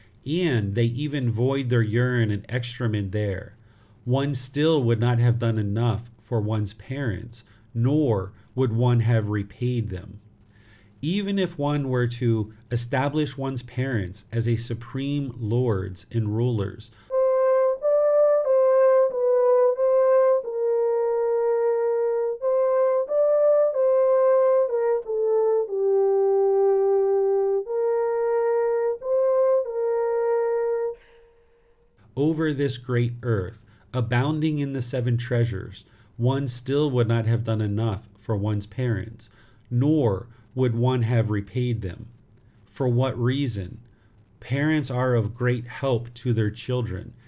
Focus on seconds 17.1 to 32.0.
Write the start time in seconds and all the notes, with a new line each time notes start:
17.10 C5
17.81 D5
18.44 C5
19.10 B4
19.76 C5
20.44 A#4
22.40 C5
23.08 D5
23.74 C5
24.69 A#4
25.05 A4
25.68 G4
27.66 A#4
29.01 C5
29.65 A#4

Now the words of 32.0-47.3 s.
over this great earth, abounding in the seven treasures, one still would not have done enough for one's parents, nor would one have repaid them. For what reason? Parents are of great help to their children.